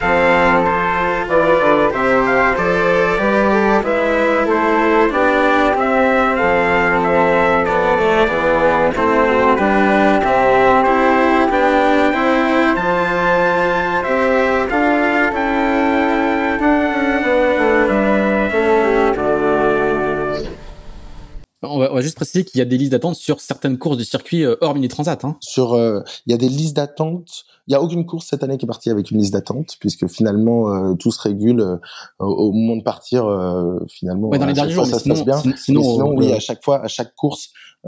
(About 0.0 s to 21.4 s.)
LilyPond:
<<
  \new Staff \with { instrumentName = "trumpet" } { \time 4/4 \tempo 4 = 94 f''4 c''4 d''4 e''8 f''8 | d''2 e''4 c''4 | d''4 e''4 f''4 e''4 | d''2 c''4 b'4 |
e''4 c''4 g''2 | a''2 e''4 f''4 | g''2 fis''2 | e''2 d''2 | }
  \new Staff \with { instrumentName = "flute" } { \time 4/4 a'2 b'4 c''4~ | c''4 b'8 a'8 b'4 a'4 | g'2 a'2~ | a'4 gis'4 e'8 fis'8 g'4~ |
g'2. c''4~ | c''2. a'4~ | a'2. b'4~ | b'4 a'8 g'8 fis'2 | }
  \new Staff \with { instrumentName = "cello" } { \time 4/4 c'4 f'2 g'4 | a'4 g'4 e'2 | d'4 c'2. | b8 a8 b4 c'4 d'4 |
c'4 e'4 d'4 e'4 | f'2 g'4 f'4 | e'2 d'2~ | d'4 cis'4 a2 | }
  \new Staff \with { instrumentName = "bassoon" } { \time 4/4 f2 e8 d8 c4 | f4 g4 gis4 a4 | b4 c'4 f2~ | f4 e4 a4 g4 |
c4 c'4 b4 c'4 | f2 c'4 d'4 | cis'2 d'8 cis'8 b8 a8 | g4 a4 d2 | }
>>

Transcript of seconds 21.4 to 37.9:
On va, on va, juste préciser qu'il y a des listes d'attente sur certaines courses du circuit euh, hors mini transat. Hein. Sur, euh, il y a des listes d'attente. Il y a aucune course cette année qui est partie avec une liste d'attente, puisque finalement euh, tout se régule au moment de partir. finalement, ouais, dans les derniers jours, ça sinon, se passe bien. Sinon, sinon oui, à chaque fois, à chaque course,